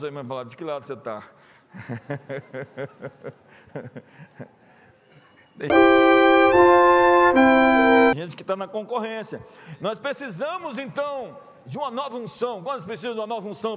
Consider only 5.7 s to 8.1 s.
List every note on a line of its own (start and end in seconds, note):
5.70 6.51 E4
5.70 6.54 G4
5.70 7.74 C5
5.70 6.51 G5
6.51 7.33 F4
6.51 7.34 F4
6.51 7.32 A5
7.33 8.13 C4
7.33 8.13 E4
7.33 8.13 G5
7.75 8.13 A#4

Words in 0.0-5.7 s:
você e falar, de que lado você está? Tem